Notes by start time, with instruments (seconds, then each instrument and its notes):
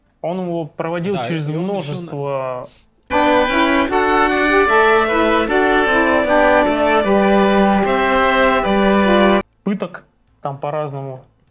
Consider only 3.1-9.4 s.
3.10 cello B3, saxophone D4, oboe B4, violin G5
3.48 cello C#4, saxophone E4
3.88 cello D4, saxophone F#4, oboe A4, violin F#5
4.30 oboe D5
4.48 saxophone G4
4.66 cello A3, saxophone A4, violin E5
5.08 saxophone E4, oboe B4
5.47 cello D4, saxophone F#4, oboe A4, violin D5
5.85 cello C4, saxophone E4
6.24 cello B3, saxophone D4, oboe G4
6.64 cello A3, oboe A4
7.03 cello G3, saxophone G4, oboe B4
7.84 cello C4, oboe C5, violin E5
8.62 cello G3, oboe B4, violin D5
9.02 saxophone F4